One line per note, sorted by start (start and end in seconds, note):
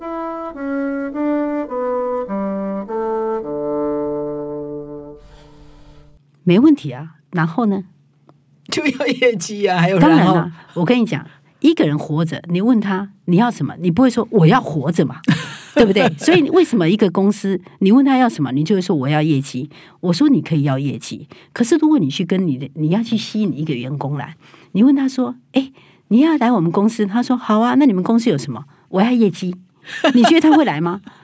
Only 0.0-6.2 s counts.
0.00 0.54 E4
0.54 1.12 C#4
1.12 1.67 D4
1.67 2.25 B3
2.27 2.85 G3
2.86 3.42 A3
3.42 5.15 D3